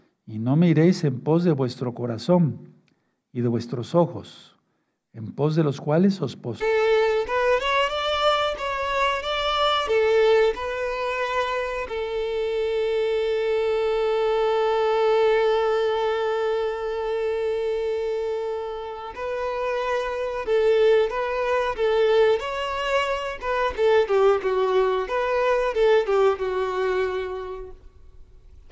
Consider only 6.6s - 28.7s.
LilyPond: \new Staff \with { instrumentName = "violin" } { \time 4/4 \tempo 4 = 91 a'4 b'8 cis''8 d''4 cis''4 | d''4 a'4 b'2 | a'1~ | a'1~ |
a'2. b'4~ | b'4 a'4 b'4 a'4 | cis''4. b'8 a'8 g'8 fis'4 | b'4 a'8 g'8 fis'2 | }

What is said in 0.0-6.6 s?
y no miréis en pos de vuestro corazón y de vuestros ojos, en pos de los cuales os,